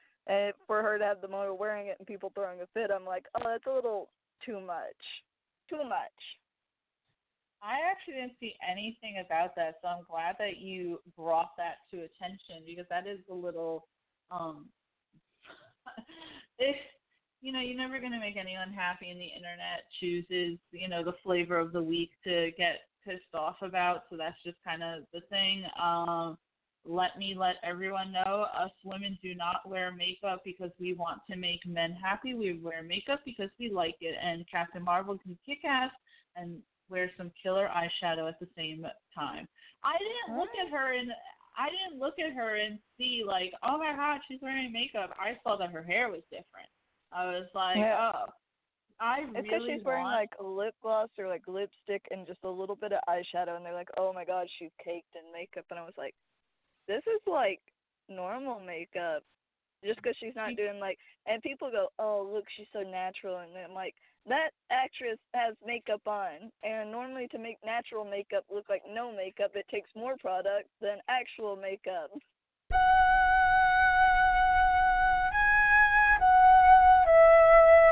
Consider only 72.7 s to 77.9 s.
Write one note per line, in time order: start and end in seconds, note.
72.71 75.31 F#5
75.31 76.18 G#5
76.18 77.05 F#5
77.05 77.91 E5